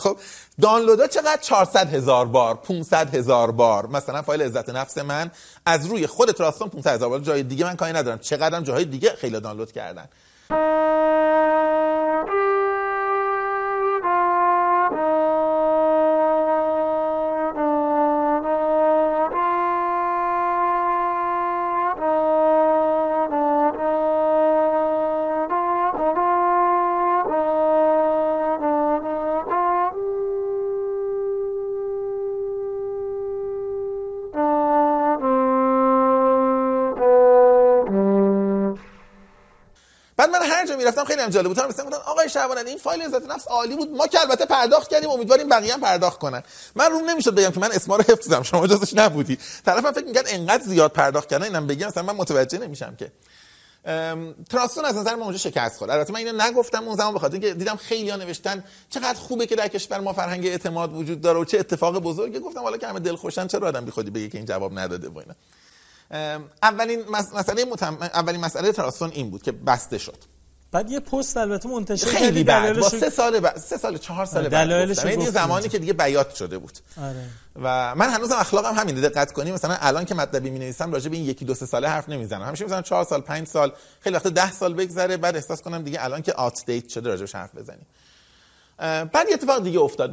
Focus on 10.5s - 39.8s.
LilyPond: \new Staff \with { instrumentName = "trombone" } { \time 4/4 \tempo 4 = 68 dis'2 g'2 | f'4 dis'2. | d'4 dis'4 f'2~ | f'4 dis'4. d'8 dis'4~ |
dis'4 f'8 dis'16 f'4~ f'16 dis'4~ | dis'8 d'8 dis'8 f'8 g'2~ | g'2. d'4 | c'2 b4 g4 | }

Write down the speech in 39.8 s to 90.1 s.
بعد من هر جا می‌رفتم خیلی هم جالب بود. مثلا گفتن آقای شعبان این فایل عزت نفس عالی بود. ما که البته پرداخت کردیم امیدواریم بقیه هم پرداخت کنن. من روم نمی‌شد بگم که من اسما رو حفظم شما جزش نبودی. طرفم فکر میگن انقدر زیاد پرداخت کردن اینم بگم مثلا من متوجه نمیشم که. تراستون از نظر ما اونجا شکست خورد. البته من اینو نگفتم اون زمان بخاطر اینکه دیدم خیلی ها نوشتن چقدر خوبه که در کشور ما فرهنگ اعتماد وجود داره و چه اتفاق بزرگی گفتم حالا که همه دلخوشن چرا آدم بی خودی بگه که این جواب نداده و اینا. اولین مسئله متم... اولین مسئله تراستون این بود که بسته شد. بعد یه پست البته منتشر خیلی بعد با سه سال بعد سه سال چهار سال بعد یعنی زمانی. که دیگه بیات شده بود. آره. و من هنوزم اخلاقم همین دقت کنی. مثلا الان که مطلبی می نویسم راجع به این یکی دو سه ساله حرف نمی‌زنم. همیشه مثلا 4 سال 5 سال خیلی وقت 10 سال بگذره بعد احساس کنم دیگه الان که آت دیت شده راجعش حرف بزنیم اه، بعد یه اتفاق دیگه افتاد.